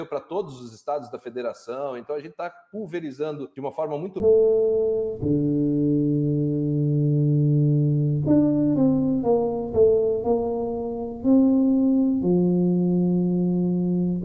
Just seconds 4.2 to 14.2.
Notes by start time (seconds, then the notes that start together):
4.20 A3
5.22 D3
8.26 D4
8.75 C4
9.23 A#3
9.73 A3
10.24 A#3
11.23 C4
12.21 F3